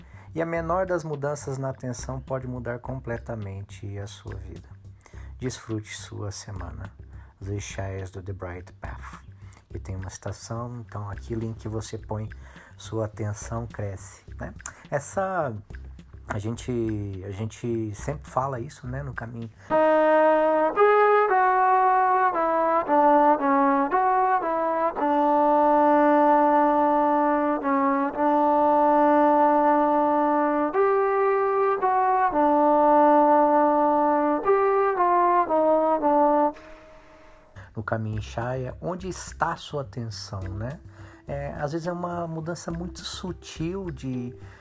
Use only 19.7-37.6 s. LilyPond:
\new Staff \with { instrumentName = "trombone" } { \time 4/4 \tempo 4 = 114 dis'2 gis'4 fis'4~ | fis'4 e'4 d'4 cis'4 | fis'4 e'4 d'2~ | d'2. cis'4 |
d'1~ | d'4 g'2 fis'4 | d'1 | g'4 f'4 dis'4 d'4 | }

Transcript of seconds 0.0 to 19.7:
E a menor das mudanças na atenção pode mudar completamente a sua vida. Desfrute sua semana. The Shires do The Bright Path. E tem uma estação, então aquilo em que você põe sua atenção cresce. Né? Essa a gente, a gente sempre fala isso, né, no caminho,